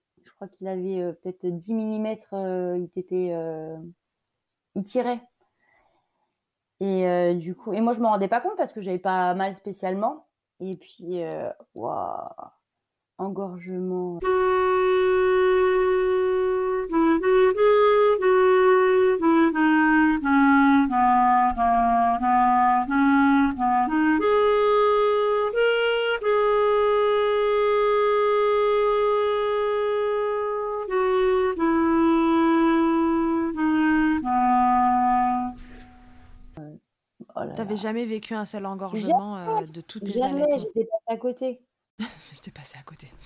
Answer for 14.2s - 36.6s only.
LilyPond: \new Staff \with { instrumentName = "clarinet" } { \time 4/4 \tempo 4 = 90 fis'1 | e'8 fis'8 gis'4 fis'4. e'8 | dis'4 cis'4 b4 ais4 | b4 cis'4 b8 dis'8 gis'4~ |
gis'4 ais'4 gis'2~ | gis'1~ | gis'4 fis'4 e'2~ | e'4 dis'4 b2 | }